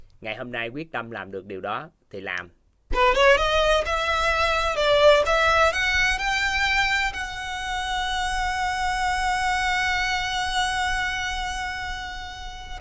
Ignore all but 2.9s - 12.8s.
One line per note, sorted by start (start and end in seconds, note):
2.93 3.14 B4
3.14 3.37 C#5
3.37 3.84 D#5
3.85 4.76 E5
4.76 5.23 D5
5.26 5.73 E5
5.73 6.18 F#5
6.18 7.12 G5
7.13 12.80 F#5